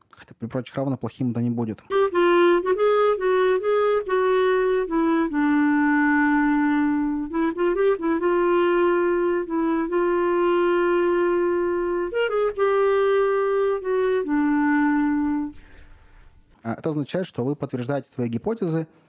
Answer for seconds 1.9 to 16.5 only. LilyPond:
\new Staff \with { instrumentName = "clarinet" } { \time 4/4 \tempo 4 = 141 g'8 f'4~ f'16 fis'16 gis'4 fis'4 | gis'4 fis'2 e'4 | d'1~ | d'8. e'8 f'8 g'8 e'8 f'4~ f'16~ |
f'4.~ f'16 e'4 f'4~ f'16~ | f'1 | ais'8 gis'8 g'2. | fis'4 d'2. | }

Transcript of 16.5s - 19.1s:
А это означает, что вы подтверждаете свои гипотезы